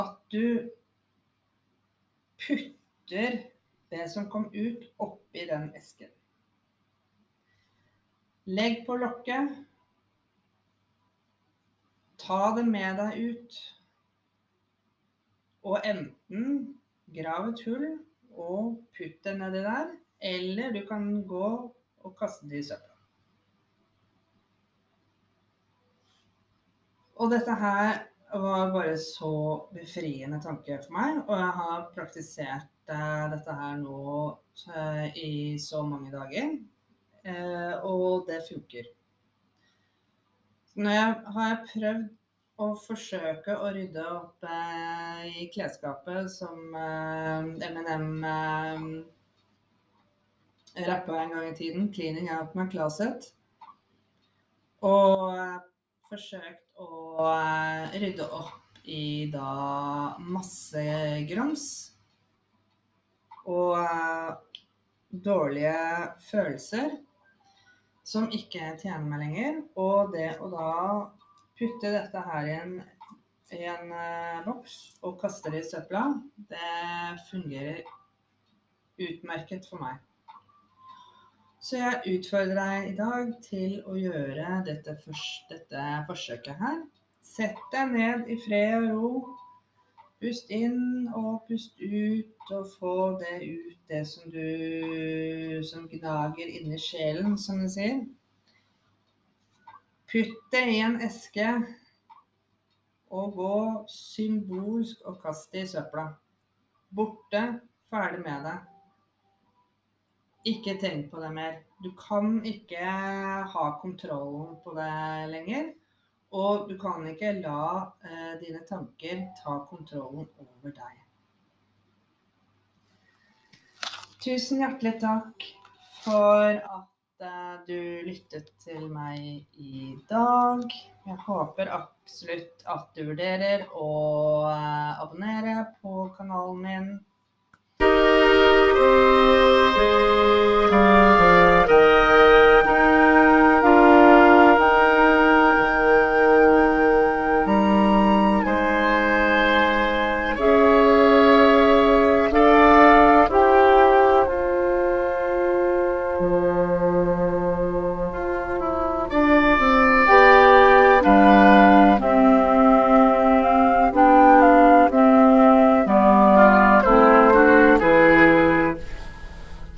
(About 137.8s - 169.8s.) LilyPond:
<<
  \new Staff \with { instrumentName = "flute" } { \time 4/4 \tempo 4 = 62 dis''2. f''4 | g''2 f''4 g''4~ | g''2 ais''4 gis''4~ | gis''4 e''2 f''4 |
g''4 a''2.~ | a''2. g''4 | f''4 e''4. f''8 g''8 f''8 | e''4 d''4 c''4 b'4 | }
  \new Staff \with { instrumentName = "oboe" } { \time 4/4 ais'4 c''2 d''4 | dis''4 ais'2.~ | ais'2. c''4~ | c''4 cis''2 d''4 |
c''1~ | c''2 d''2 | b'4 g'2.~ | g'4. f'8 e'8 fis'8 gis'4 | }
  \new Staff \with { instrumentName = "clarinet" } { \time 4/4 g'2 gis'2 | ais'4 dis'4 f'4 dis'4~ | dis'1~ | dis'4 gis'2 a'4 |
g'4 f'2.~ | f'2. g'4 | d'4 c'2 d'4 | c'4 b4 c'8 d'8 e'4 | }
  \new Staff \with { instrumentName = "bassoon" } { \time 4/4 dis'4 c'4 gis4 g8 f8 | dis4 dis'4 d'4 dis'4 | dis2 g4 gis4~ | gis4 cis'2 d'4 |
e'4 f'2 f4~ | f4 f'8 e'8 d'8 c'8 b4 | g4 c'2 b4 | c'4 g4 a4 e4 | }
>>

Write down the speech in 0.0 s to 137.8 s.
at du putter det som kom ut, oppi den esken. Legg på lokket Ta det med deg ut. Og enten grav et hull og putt det nedi der, eller du kan gå og kaste det i søpla. Og dette her var bare så befriende tanke for meg, og jeg har praktisert uh, dette her nå uh, i så mange dager. Uh, og det funker. Nå har jeg prøvd å forsøke å rydde opp eh, i klesskapet som eh, MNM eh, rappa en gang i tiden. 'Cleaning out my closet'. Og eh, forsøkt å eh, rydde opp i da masse grums. Og eh, dårlige følelser som ikke tjener meg lenger. Og det å da putte dette her i en, i en uh, boks og kaste det i søpla, det fungerer utmerket for meg. Så jeg utfordrer deg i dag til å gjøre dette, dette forsøket her. Sett deg ned i fred og ro. Pust inn og pust ut, og få det ut, det som du Som gnager inni sjelen, som de sier. Putt det i en eske, og gå symbolsk og kast det i søpla. Borte, ferdig med det. Ikke tenk på det mer. Du kan ikke ha kontrollen på det lenger. Og du kan ikke la eh, dine tanker ta kontrollen over deg. Tusen hjertelig takk for at eh, du lyttet til meg i dag. Jeg håper absolutt at du vurderer å eh, abonnere på kanalen min.